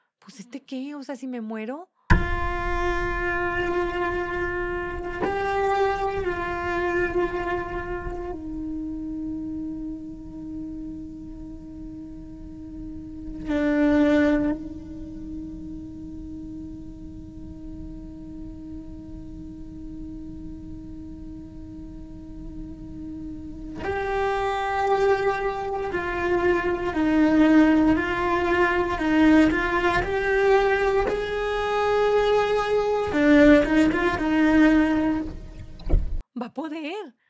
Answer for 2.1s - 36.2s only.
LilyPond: \new Staff \with { instrumentName = "cello" } { \time 4/4 \tempo 4 = 58 f'2. g'4 | f'2 dis'2~ | dis'2. d'4 | dis'1~ |
dis'1~ | dis'4 g'2 f'4 | dis'4 f'4 dis'8 f'8 g'4 | gis'2 d'8 dis'16 f'16 dis'4 | }